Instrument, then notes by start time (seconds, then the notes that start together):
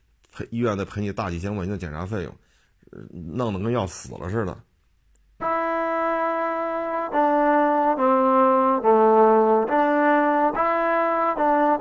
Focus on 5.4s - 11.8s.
trombone
5.40 E4
7.11 D4
7.97 C4
8.82 A3
9.67 D4
10.55 E4
11.36 D4